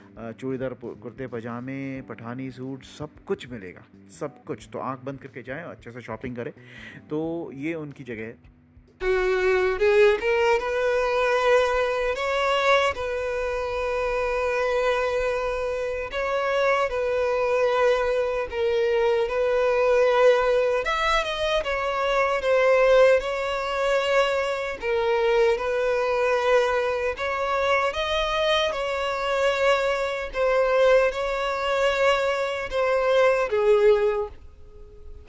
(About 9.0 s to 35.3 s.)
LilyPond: \new Staff \with { instrumentName = "violin" } { \time 4/4 \tempo 4 = 76 fis'4 gis'8 ais'8 b'2 | cis''4 b'2.~ | b'4 cis''4 b'2 | ais'4 b'2 e''8 dis''8 |
cis''4 c''4 cis''2 | ais'4 b'2 cis''4 | dis''4 cis''2 c''4 | cis''2 c''4 gis'4 | }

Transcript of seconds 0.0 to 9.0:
चूड़ीदार कुर्ते, पजामे, पठानी सूट सब कुछ मिलेगा। सब कुछ। तो आँख बंद करके जाएँ अच्छे से शॉपिंग करें। तो ये उनकी जगह है।